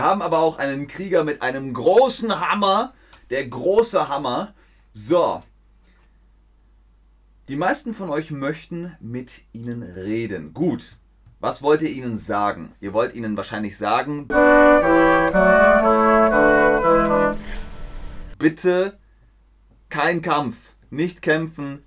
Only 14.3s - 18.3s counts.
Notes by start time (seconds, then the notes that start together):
14.30 B3 D4 F#4 D5
14.81 E3 E4 G4 C#5
15.32 F#3 A3 F#4 D5
15.57 G#3
15.80 A3 E4 C#5
16.30 D3 F#4 B4
16.83 E3 G#3 E4
17.08 D4